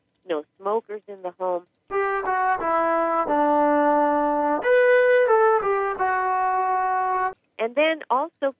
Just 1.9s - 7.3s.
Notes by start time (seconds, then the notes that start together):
1.90 G4
2.26 F#4
2.59 E4
3.27 D4
4.63 B4
5.27 A4
5.62 G4
5.98 F#4